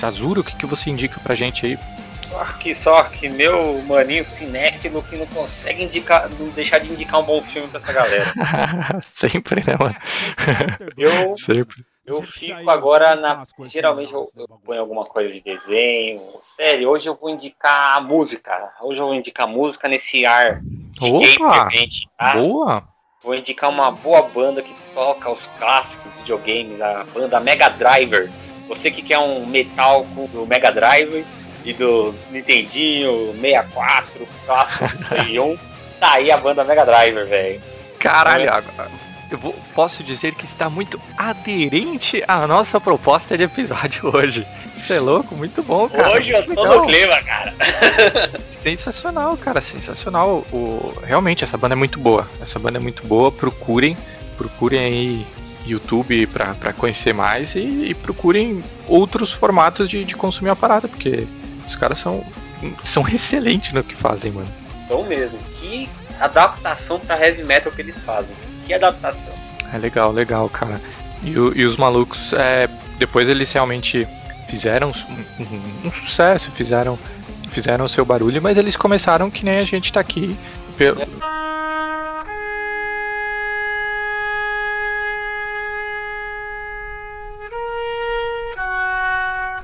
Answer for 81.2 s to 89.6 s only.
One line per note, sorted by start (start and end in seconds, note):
81.20 82.24 D#4
82.26 87.51 G#4
87.51 88.55 A#4
88.55 89.61 F#4